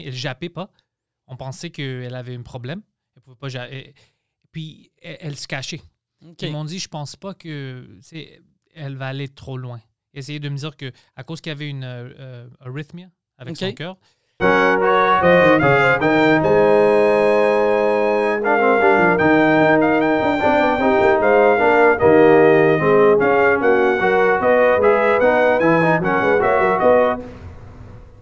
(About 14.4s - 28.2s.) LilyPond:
<<
  \new Staff \with { instrumentName = "trumpet" } { \time 4/4 \tempo 4 = 150 fis''4 cis''4 dis''4 f''4 | g''4 gis''2.~ | gis''2 f''2 | g''4. f''8 g''2~ |
g''4 f''2 dis''4~ | dis''2 f''4 fis''4~ | fis''4 dis''4 e''4 fis''4 | gis''4 fis''4 e''4 dis''4 | }
  \new Staff \with { instrumentName = "horn" } { \time 4/4 ais'2 c''4 cis''8 c''8 | ais'4 c''2.~ | c''2 ais'2~ | ais'2. d''4 |
g'4 c''4 ais'4 g'4~ | g'4 gis'2 fis'4 | ais'4 b'2.~ | b'4 ais'8 b'8 cis''8 ais'8 b'4 | }
  \new Staff \with { instrumentName = "trombone" } { \time 4/4 cis'4 fis'2 gis'4 | dis'1~ | dis'2 d'8 c'8 d'4 | dis'2. d'4 |
dis'2 d'4 ais4~ | ais4 c'4 cis'2 | fis'2 gis'4 dis'4 | e'8 dis'8 cis'4 fis'2 | }
  \new Staff \with { instrumentName = "tuba" } { \time 4/4 fis2 f8 dis8 cis4 | dis4 gis2.~ | gis2. g8 f8 | dis4 dis'4. d'8 c'8 b8 |
c'8 ais8 gis4 ais4 dis4~ | dis4 gis4 cis'4 ais4 | fis4 b4 gis4 b4 | e4 fis8 gis8 ais8 fis8 b4 | }
>>